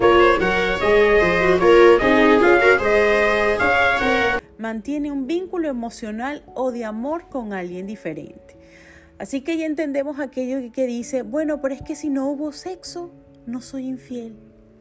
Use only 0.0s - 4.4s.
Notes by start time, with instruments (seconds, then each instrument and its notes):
0.00 tuba A#3, viola F4 A#4, trumpet C#5
0.19 viola C5
0.39 tuba F#3, viola A#4 C#5, trumpet F#5
0.80 tuba G#3, viola G#4, trumpet D#5
1.19 tuba F3, viola C5
1.41 viola F#4
1.59 tuba A#3, viola F4 A#4, trumpet C#5
1.98 tuba C4, viola D#4 G#4, trumpet D#5
2.40 tuba C#4, viola F4, trumpet F5
2.59 viola F#4 A#4
2.77 tuba G#3, viola G#4 C5
2.83 trumpet D#5
3.59 tuba C#4, viola C#5, trumpet F5
3.98 tuba C4, viola A#4, trumpet F#5
4.20 tuba A#3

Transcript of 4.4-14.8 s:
mantiene un vínculo emocional o de amor con alguien diferente. Así que ya entendemos aquello que dice, bueno, pero es que si no hubo sexo, no soy infiel.